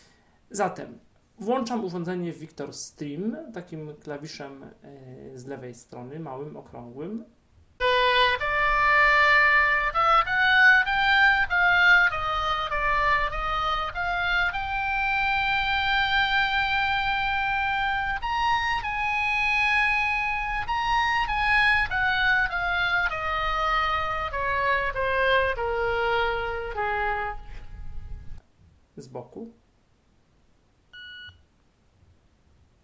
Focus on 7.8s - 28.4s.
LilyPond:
\new Staff \with { instrumentName = "oboe" } { \time 4/4 \tempo 4 = 98 b'4 d''2~ d''8 e''8 | fis''4 g''4 f''4 dis''4 | d''4 dis''4 f''4 g''4~ | g''1~ |
g''4 ais''4 gis''2~ | gis''4 ais''4 gis''4 fis''4 | f''4 dis''2 cis''4 | c''4 ais'2 gis'4 | }